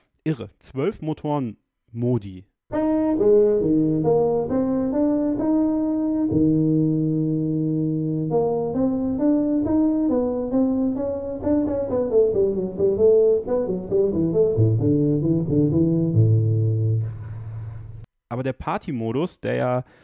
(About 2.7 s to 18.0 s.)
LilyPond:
\new Staff \with { instrumentName = "tuba" } { \time 4/4 \tempo 4 = 134 dis'4 gis4 dis4 ais4 | c'4 d'4 dis'2 | dis1~ | dis8 ais4 c'4 d'4 dis'8~ |
dis'8 b4 c'4 cis'4 d'8 | cis'8 b8 a8 g8 fis8 g8 a4 | b8 fis8 g8 e8 a8 a,8 d4 | e8 d8 e4 a,2 | }